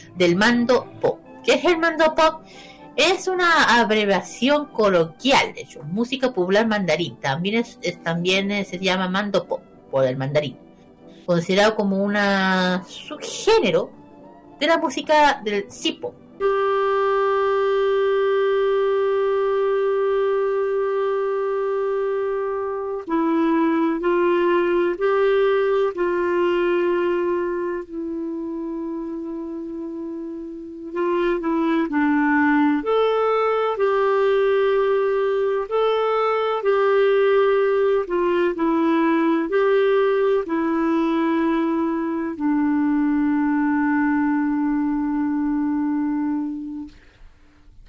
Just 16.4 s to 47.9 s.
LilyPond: \new Staff \with { instrumentName = "clarinet" } { \time 4/4 \tempo 4 = 63 g'1~ | g'2. e'4 | f'4 g'4 f'2 | e'2.~ e'16 f'8 e'16~ |
e'16 d'4 a'4 g'4.~ g'16~ | g'16 a'4 g'4. f'8 e'8.~ | e'16 g'4 e'2 d'8.~ | d'1 | }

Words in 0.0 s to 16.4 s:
del mando pop. ¿Qué es el mando pop? Es una abreviación coloquial, de hecho, música popular mandarín. También eh, se llama mando pop por el mandarín, considerado como una subgénero de la música del sipo,